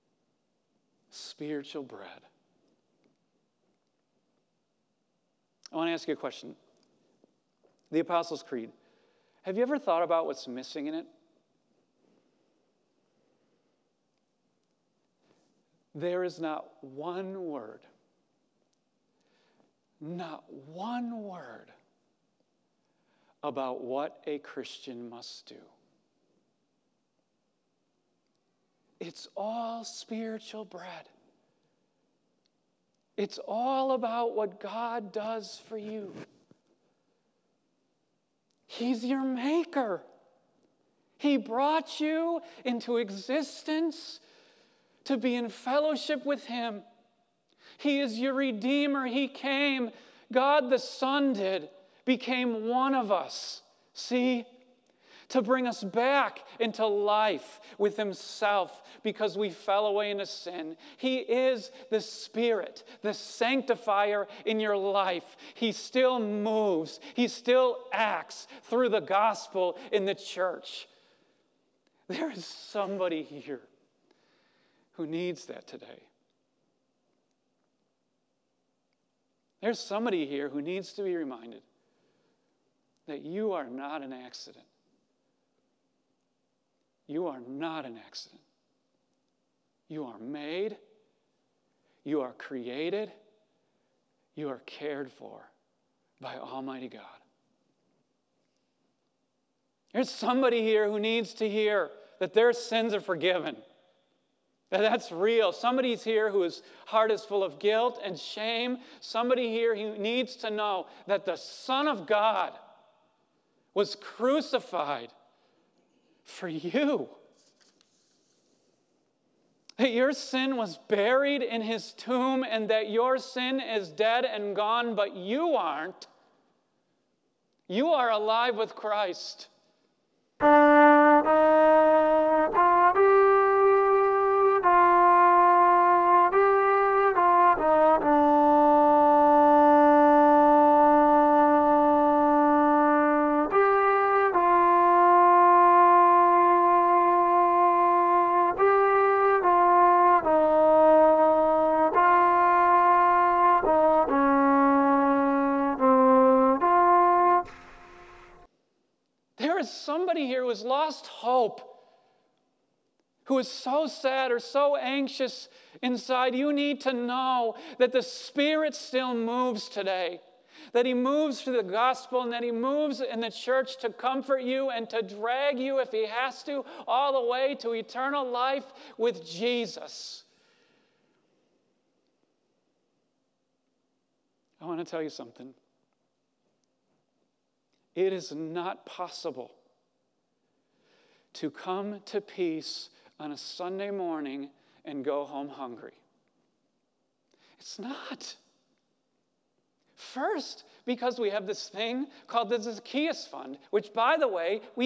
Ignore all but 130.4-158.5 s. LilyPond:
\new Staff \with { instrumentName = "trombone" } { \time 4/4 \tempo 4 = 71 d'4 dis'4. f'8 g'4~ | g'4 f'2 g'4 | f'8 dis'8 d'2.~ | d'2.~ d'8 g'8~ |
g'8 f'2.~ f'8~ | f'4. g'4 f'4 dis'8~ | dis'4. f'2 dis'8 | cis'2 c'4 f'4 | }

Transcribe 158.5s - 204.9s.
There is somebody here who has lost hope, who is so sad or so anxious inside. You need to know that the Spirit still moves today, that He moves through the gospel, and that He moves in the church to comfort you and to drag you, if He has to, all the way to eternal life with Jesus. I want to tell you something. It is not possible to come to peace on a Sunday morning and go home hungry. It's not. First, because we have this thing called the Zacchaeus Fund, which, by the way, we